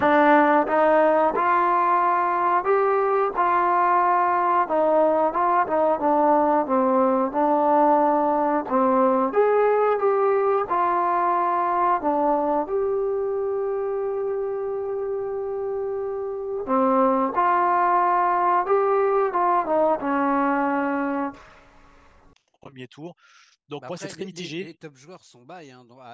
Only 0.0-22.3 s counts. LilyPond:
\new Staff \with { instrumentName = "trombone" } { \time 4/4 \tempo 4 = 90 d'4 dis'4 f'2 | g'4 f'2 dis'4 | f'8 dis'8 d'4 c'4 d'4~ | d'4 c'4 gis'4 g'4 |
f'2 d'4 g'4~ | g'1~ | g'4 c'4 f'2 | g'4 f'8 dis'8 cis'2 | }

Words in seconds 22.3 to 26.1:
premier tour. Donc bah moi, c'est très mitigé. Les, top joueurs sont bail, hein,